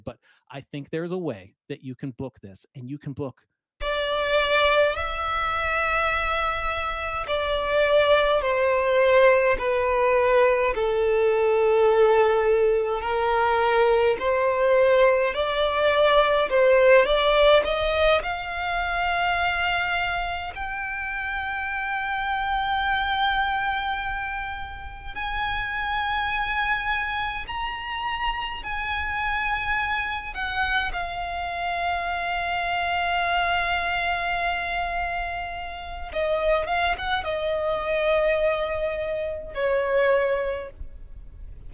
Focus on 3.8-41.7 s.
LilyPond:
\new Staff \with { instrumentName = "violin" } { \time 4/4 \tempo 4 = 52 d''4 e''2 d''4 | c''4 b'4 a'2 | ais'4 c''4 d''4 c''8 d''8 | dis''8 f''2 g''4.~ |
g''2~ g''8 gis''4.~ | gis''8 ais''4 gis''4. fis''8 f''8~ | f''1 | dis''8 f''16 fis''16 dis''2 cis''4 | }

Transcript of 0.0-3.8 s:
But I think there's a way that you can book this and you can book